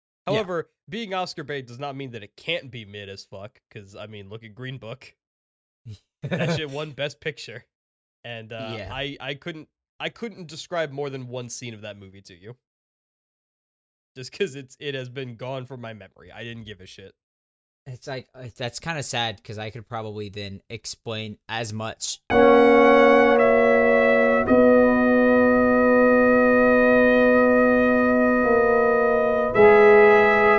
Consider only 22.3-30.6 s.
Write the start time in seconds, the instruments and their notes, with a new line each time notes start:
22.30 tuba A#3, trombone C#4, horn C#5, trumpet F#5
23.38 trombone F#4, trumpet E5
24.45 tuba B3, horn B4, trumpet D#5
28.43 tuba A#3
29.54 tuba G#3, trombone G#4, trumpet E5